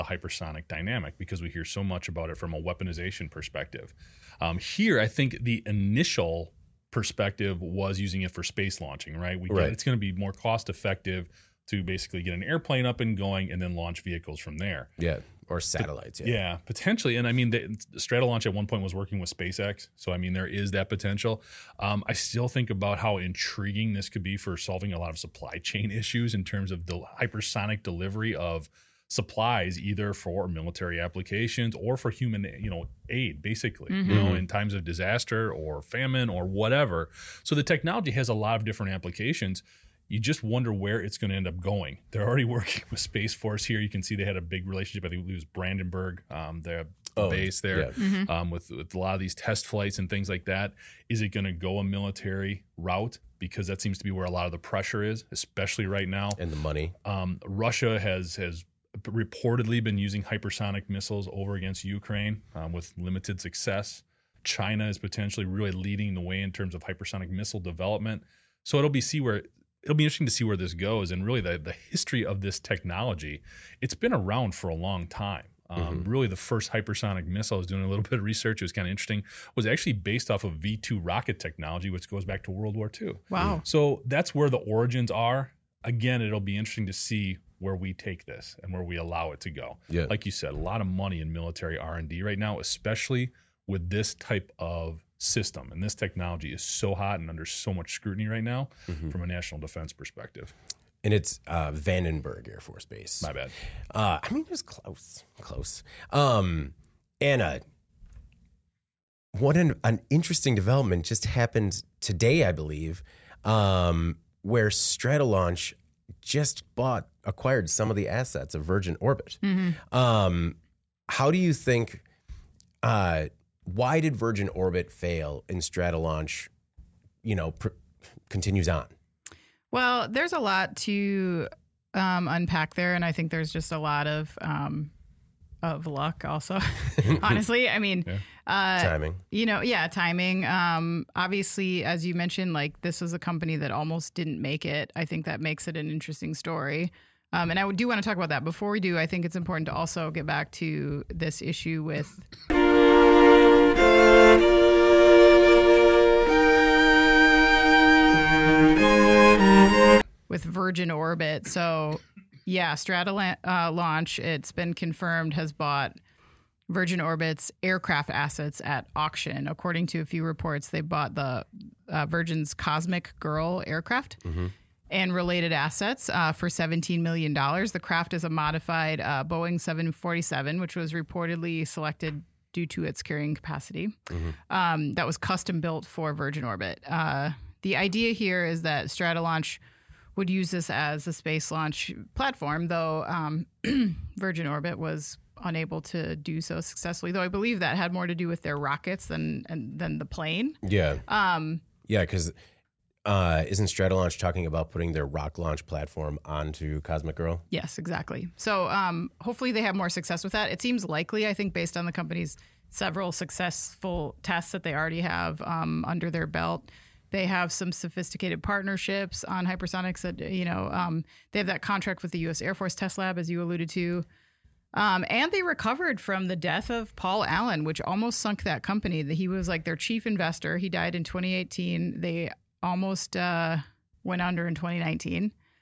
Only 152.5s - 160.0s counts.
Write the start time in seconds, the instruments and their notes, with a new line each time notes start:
152.50 cello A#3, viola D4, violin F4 A#4
153.75 cello A3, viola F4, violin C5 F5
154.39 cello A#3, violin A#4 D5
156.26 viola D#4, cello D#4, violin G5
158.13 cello D#3
158.76 cello G#3, violin C5 G#5
159.38 cello G3, violin A#4 A#5
159.69 cello G#3, violin C5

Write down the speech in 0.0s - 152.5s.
the hypersonic dynamic, because we hear so much about it from a weaponization perspective. Um, here, I think the initial perspective was using it for space launching, right? We get, It's going to be more cost effective to basically get an airplane up and going and then launch vehicles from there. Yeah. Or satellites. Yeah. Yeah, potentially. And I mean, the, Stratolaunch at one point was working with SpaceX. So, I mean, there is that potential. Um, I still think about how intriguing this could be for solving a lot of supply chain issues in terms of the hypersonic delivery of supplies, either for military applications or for human, you know, aid, basically, you know, in times of disaster or famine or whatever. So the technology has a lot of different applications you just wonder where it's going to end up going. They're already working with Space Force here. You can see they had a big relationship. I think it was Brandenburg, um, their Oh, base there, yeah. um, with, with a lot of these test flights and things like that. Is it going to go a military route? Because that seems to be where a lot of the pressure is, especially right now. And the money. Um, Russia has has reportedly been using hypersonic missiles over against Ukraine um, with limited success. China is potentially really leading the way in terms of hypersonic missile development. So it'll be see where it'll be interesting to see where this goes and really the the history of this technology. It's been around for a long time. Um, Really, the first hypersonic missile, I was doing a little bit of research. It was kind of interesting. Was actually based off of V two rocket technology, which goes back to World War II. Wow. So that's where the origins are. Again, it'll be interesting to see where we take this and where we allow it to go. Yeah. Like you said, a lot of money in military R and D right now, especially with this type of system. And this technology is so hot and under so much scrutiny right now from a national defense perspective. And it's uh, Vandenberg Air Force Base. My bad. Uh, I mean, it was close, close. Um, Anna, what an, an interesting development just happened today, I believe, um, where Stratolaunch just bought, acquired some of the assets of Virgin Orbit. Um, how do you think? Uh, why did Virgin Orbit fail in Stratolaunch? You know, pr- continues on? Well, there's a lot to um, unpack there, and I think there's just a lot of um, of luck. Also, honestly, I mean, uh, Timing. you know, yeah, timing. Um, obviously, as you mentioned, like this was a company that almost didn't make it. I think that makes it an interesting story. Um, and I do want to talk about that. Before we do, I think it's important to also get back to this issue with